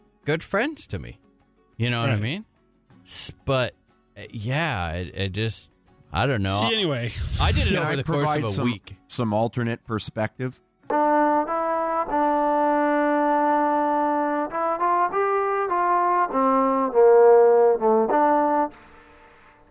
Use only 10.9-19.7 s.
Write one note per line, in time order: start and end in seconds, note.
10.90 11.46 D4
11.46 12.06 E4
12.09 14.49 D4
14.50 14.79 E4
14.79 15.09 F4
15.12 15.69 G4
15.69 16.29 F4
16.32 16.91 C4
16.92 17.78 A#3
17.78 18.08 A3
18.10 18.70 D4